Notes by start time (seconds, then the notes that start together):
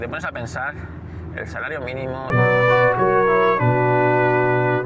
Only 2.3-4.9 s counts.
2.30 B2 F#3 B4 D5
2.69 F#4
2.97 F#3 A#4 C#5
3.26 E4
3.57 B2 D4 F#4 B4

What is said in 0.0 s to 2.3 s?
te pones a pensar, el salario mínimo